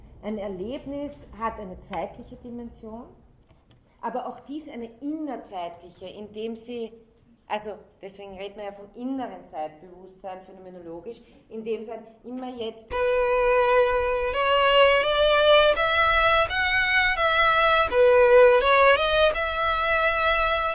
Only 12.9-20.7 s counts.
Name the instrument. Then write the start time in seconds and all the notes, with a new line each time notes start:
violin
12.91 B4
14.33 C#5
15.03 D5
15.76 E5
16.49 F#5
17.16 E5
17.90 B4
18.61 C#5
18.96 D#5
19.34 E5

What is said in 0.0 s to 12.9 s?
Ein Erlebnis hat eine zeitliche Dimension, aber auch dies eine innerzeitliche, indem sie also deswegen redet man ja vom inneren Zeitbewusstsein phänomenologisch, in dem es halt immer jetzt